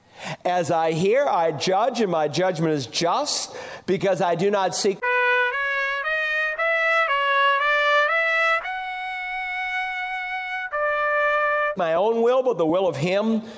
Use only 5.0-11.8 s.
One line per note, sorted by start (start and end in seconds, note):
5.01 5.51 B4
5.51 6.03 C#5
6.03 6.55 D#5
6.57 7.08 E5
7.08 7.59 C#5
7.59 8.08 D5
8.08 8.60 E5
8.63 10.70 F#5
10.71 11.75 D5